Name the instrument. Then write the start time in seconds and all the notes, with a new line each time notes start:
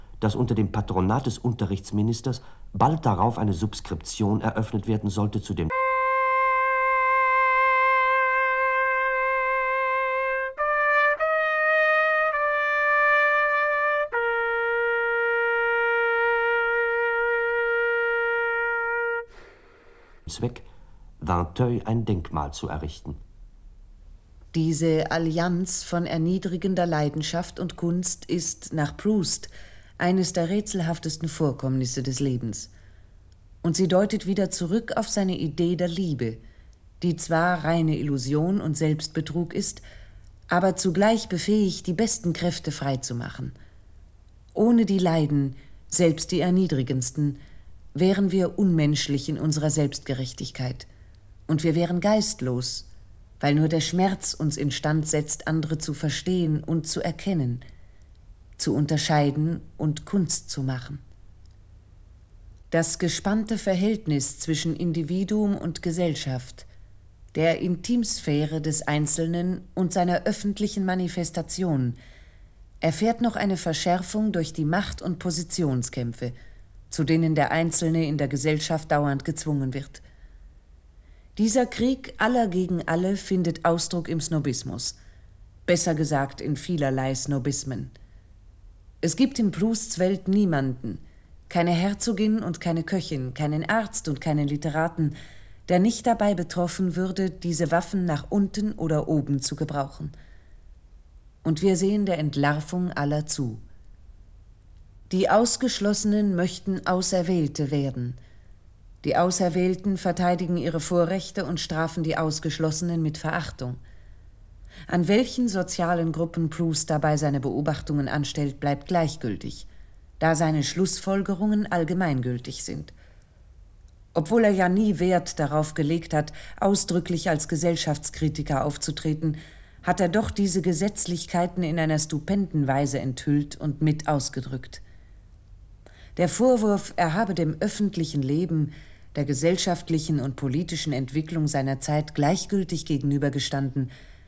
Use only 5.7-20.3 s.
trumpet
5.70 C5
10.57 D5
11.19 D#5
12.32 D5
14.12 A#4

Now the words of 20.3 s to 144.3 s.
Zweck, Vinteuil ein Denkmal zu errichten. Diese Allianz von erniedrigender Leidenschaft und Kunst ist nach Proust eines der rätselhaftesten Vorkommnisse des Lebens. Und sie deutet wieder zurück auf seine Idee der Liebe, die zwar reine Illusion und Selbstbetrug ist, aber zugleich befähigt, die besten Kräfte freizumachen. Ohne die Leiden, selbst die erniedrigendsten, wären wir unmenschlich in unserer Selbstgerechtigkeit, und wir wären geistlos, weil nur der Schmerz uns instand setzt, andere zu verstehen und zu erkennen, zu unterscheiden und Kunst zu machen. Das gespannte Verhältnis zwischen Individuum und Gesellschaft, der Intimsphäre des Einzelnen und seiner öffentlichen Manifestation erfährt noch eine Verschärfung durch die Macht- und Positionskämpfe, zu denen der Einzelne in der Gesellschaft dauernd gezwungen wird– dieser Krieg aller gegen alle findet Ausdruck im Snobismus, besser gesagt in vielerlei Snobismen. Es gibt in Prousts Welt niemanden, keine Herzogin und keine Köchin, keinen Arzt und keinen Literaten, der nicht dabei betroffen würde, diese Waffen nach unten oder oben zu gebrauchen. Und wir sehen der Entlarvung aller zu. Die Ausgeschlossenen möchten Auserwählte werden– die Auserwählten verteidigen ihre Vorrechte und strafen die Ausgeschlossenen mit Verachtung. An welchen sozialen Gruppen Proust dabei seine Beobachtungen anstellt, bleibt gleichgültig, da seine Schlussfolgerungen allgemeingültig sind. Obwohl er ja nie Wert darauf gelegt hat, ausdrücklich als Gesellschaftskritiker aufzutreten, hat er doch diese Gesetzlichkeiten in einer stupenden Weise enthüllt und mit ausgedrückt. Der Vorwurf, er habe dem öffentlichen Leben der gesellschaftlichen und politischen Entwicklung seiner Zeit gleichgültig gegenübergestanden,